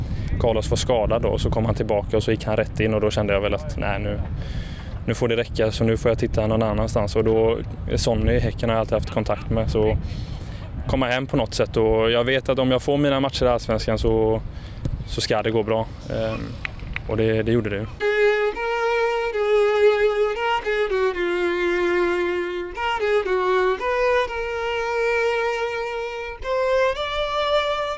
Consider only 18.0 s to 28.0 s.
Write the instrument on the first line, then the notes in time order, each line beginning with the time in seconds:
violin
18.00 G#4
18.54 A#4
19.32 G#4
20.35 A#4
20.64 G#4
20.89 F#4
21.14 F4
22.75 A#4
23.00 G#4
23.25 F#4
23.79 B4
24.27 A#4
26.43 C5
26.95 D5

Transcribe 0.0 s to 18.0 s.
Carlos var skadad då och så kom han tillbaka och så gick han rätt in och då kände jag väl att nej nu, nu får det räcka så nu får jag titta någon annanstans och då Sonny i Häcken har jag alltid haft kontakt med så komma hem på något sätt och jag vet att om jag får mina matcher i Allsvenskan så, så ska det gå bra. Och det, det gjorde det.